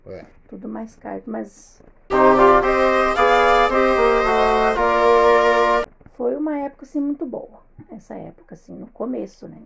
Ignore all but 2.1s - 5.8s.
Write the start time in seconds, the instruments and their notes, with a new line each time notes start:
2.10 bassoon C3, trombone D#4, viola G4, flute C5
2.35 trombone F4, flute D5
2.61 bassoon C4, trombone G4, viola C5, flute D#5
3.15 bassoon B3, trombone G#4, viola D5, flute F5
3.69 bassoon C4, trombone G4, viola C5, flute D#5
3.96 bassoon A#3
4.23 bassoon A3, trombone F#4
4.75 bassoon A#3, trombone F4, viola A#4, flute D5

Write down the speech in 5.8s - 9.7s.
foi uma época assim muito boa. Essa época, assim, no começo, né?